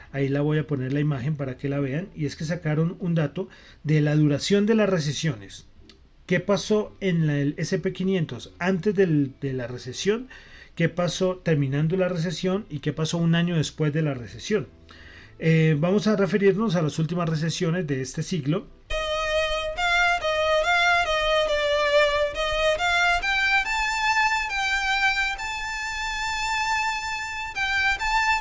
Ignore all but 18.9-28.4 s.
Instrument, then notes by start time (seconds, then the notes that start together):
violin
18.90 D#5
19.77 F5
20.21 D#5
20.63 F5
21.05 D#5
21.47 D5
22.34 D#5
22.78 F5
23.22 G5
23.64 A5
24.49 G5
25.38 A5
27.54 G5
27.99 A5